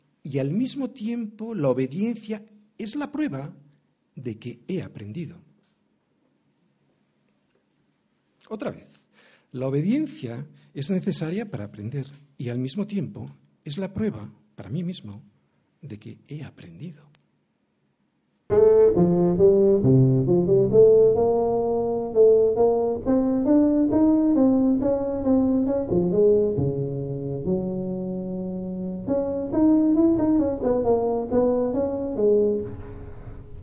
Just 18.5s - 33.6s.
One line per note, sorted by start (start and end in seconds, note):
18.50 18.92 A3
18.96 19.37 F3
19.37 19.82 G3
19.83 20.26 C3
20.26 20.47 F3
20.47 20.69 G3
20.71 21.15 A3
21.15 22.14 A#3
22.14 22.55 A3
22.55 23.00 A#3
23.06 23.45 C4
23.45 23.89 D4
23.91 24.35 D#4
24.35 24.79 C4
24.81 25.23 C#4
25.23 25.66 C4
25.66 25.88 C#4
25.90 26.11 F3
26.11 26.55 G#3
26.57 27.45 C#3
27.45 29.07 F#3
29.07 29.51 C#4
29.53 29.95 D#4
29.95 30.17 E4
30.18 30.39 D#4
30.39 30.61 C#4
30.63 30.84 B3
30.84 31.28 A#3
31.31 31.73 B3
31.73 32.16 C#4
32.16 32.60 G#3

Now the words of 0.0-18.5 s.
y al mismo tiempo la obediencia es la prueba de que he aprendido. Otra vez, la obediencia es necesaria para aprender y al mismo tiempo es la prueba para mí mismo de que he aprendido.